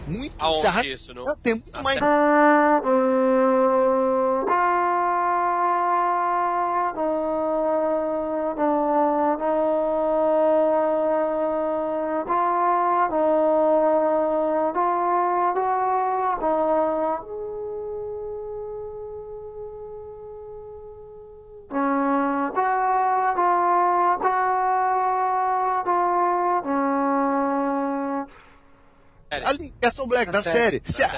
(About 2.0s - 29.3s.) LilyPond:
\new Staff \with { instrumentName = "trombone" } { \time 4/4 \tempo 4 = 73 d'4 c'2 f'4~ | f'2 dis'2 | d'4 dis'2.~ | dis'8 f'4 dis'2 f'8~ |
f'8 fis'4 dis'4 gis'4.~ | gis'1 | cis'4 fis'4 f'4 fis'4~ | fis'4 f'4 cis'2 | }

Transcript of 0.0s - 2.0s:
Muito se Aonde arrasta. isso? Não, tem muito Na mais.